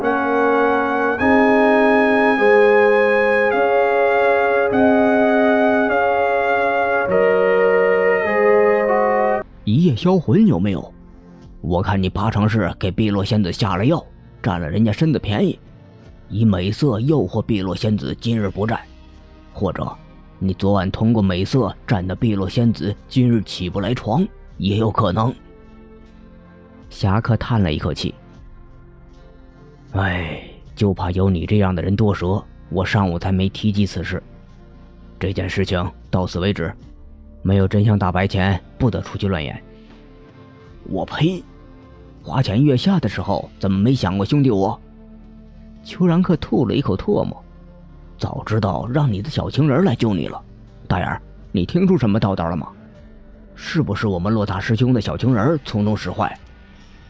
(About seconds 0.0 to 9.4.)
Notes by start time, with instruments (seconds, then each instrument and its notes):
0.00 tuba A#3, trombone C#4, horn A#4, trumpet F#5
1.18 tuba C4, trombone D#4, horn G#4, trumpet G#5
2.37 tuba G#3, trombone G#4, horn C5
3.50 tuba C#4, horn C#5, trumpet F5
4.71 tuba C4, horn D#5, trumpet F#5
5.88 tuba C#4, horn C#5, trumpet F5
7.08 tuba F#3, trombone A#4, trumpet D#5
8.24 tuba G#3, trombone G#4, horn C5
8.87 trombone F#4